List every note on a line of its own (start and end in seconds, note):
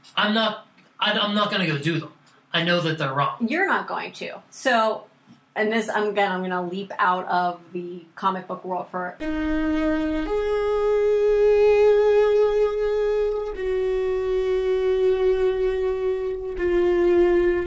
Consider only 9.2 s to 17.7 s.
9.20 10.26 D#4
10.26 13.53 G#4
13.55 16.55 F#4
16.57 17.66 F4